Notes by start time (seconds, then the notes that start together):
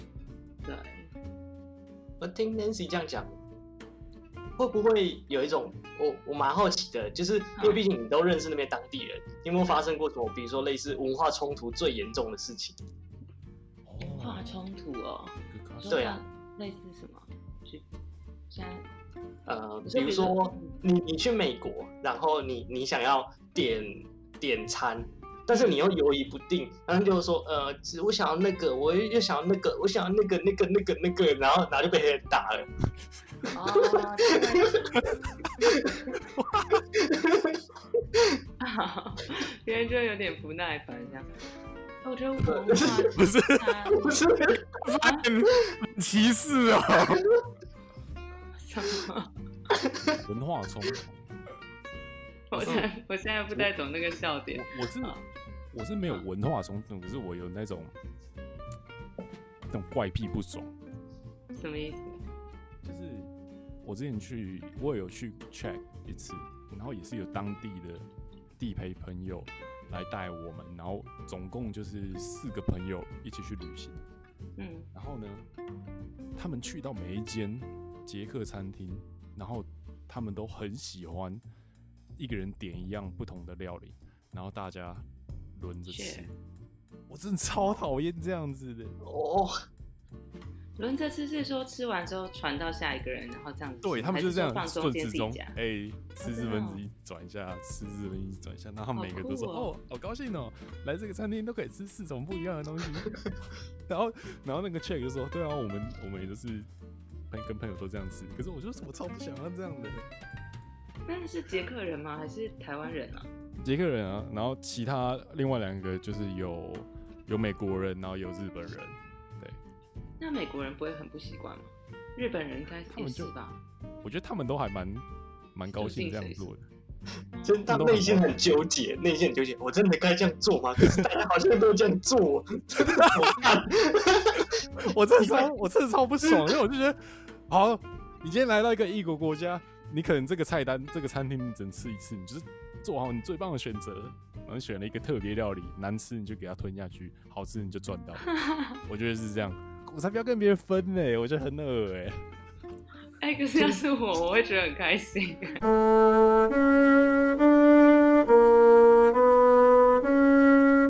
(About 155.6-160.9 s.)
155.62 A3
156.49 C#4
157.37 D4
158.27 A#3
159.13 B3
160.02 C#4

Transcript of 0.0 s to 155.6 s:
对，我听 Nancy 这样讲。会不会有一种我我蛮好奇的，就是因为毕竟你都认识那边当地人，有没有发生过什么，比如说类似文化冲突最严重的事情？文化冲突哦，对啊，类似什么？就现在呃，比如说你你去美国，然后你你想要点点餐，但是你又犹豫不定，然后就是说呃，我想要那个，我又想要那个，我想要那个那个那个那个，然后然后就被人打了。哦，别人就有点不耐烦这样。我觉得我不是不是不是歧视哦。什么？文化冲突？我现在我现在不太懂那个笑点。我是我是没有文化冲突，可是我有那种那种怪癖不爽。什么意思？就是。我之前去，我也有去 check 一次，然后也是有当地的地陪朋友来带我们，然后总共就是四个朋友一起去旅行。嗯，然后呢，他们去到每一间捷克餐厅，然后他们都很喜欢一个人点一样不同的料理，然后大家轮着吃。我真的超讨厌这样子的哦。轮着吃是说吃完之后传到下一个人，然后这样子。对，他们就是这样放中间自己夹。哎、欸，吃四分之一转一下，吃四分之一转一下，然后每个都说：“哦，哦，好高兴哦，来这个餐厅都可以吃四种不一样的东西。”然后，然后那个 check 就说：“对啊，我们我们也都是 跟朋友都这样吃。”可是我就是我超不想要这样的。那是捷克人吗？还是台湾人啊？捷克人啊，然后其他另外两个就是有有美国人，然后有日本人。对那美国人不会很不习惯吗？日本人应该也是吧？我觉得他们都还蛮蛮高兴这样做的，真的内心很纠结，内心很纠结。我真的该这样做吗？可是大家好像都这样做，真的好看。我真的超，我真的超不爽，因为我就觉得，好，你今天来到一个异国国家，你可能这个菜单、这个餐厅你只能吃一次，你就是做好你最棒的选择，然后选了一个特别料理，难吃你就给它吞下去，好吃你就赚到。我觉得是这样。我才不要跟别人分呢、欸，我觉得很恶哎。哎、欸，可是要是我，我会觉得很开心。